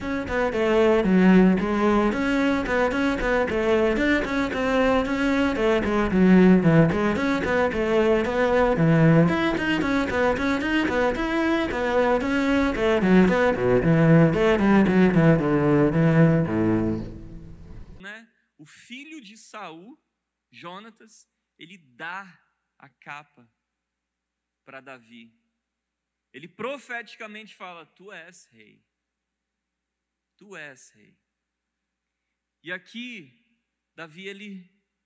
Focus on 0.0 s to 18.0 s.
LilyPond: \new Staff \with { instrumentName = "cello" } { \time 4/4 \tempo 4 = 113 cis'8 b8 a4 fis4 gis4 | cis'4 b8 cis'8 b8 a4 d'8 | cis'8 c'4 cis'4 a8 gis8 fis8~ | fis8 e8 gis8 cis'8 b8 a4 b8~ |
b8 e4 e'8 dis'8 cis'8 b8 cis'8 | dis'8 b8 e'4 b4 cis'4 | a8 fis8 b8 b,8 e4 a8 g8 | fis8 e8 d4 e4 a,4 | }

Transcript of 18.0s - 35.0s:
né? O filho de Saul, Jonatas, ele dá a capa para Davi. Ele profeticamente fala: Tu és rei. Tu és rei. E aqui, Davi, ele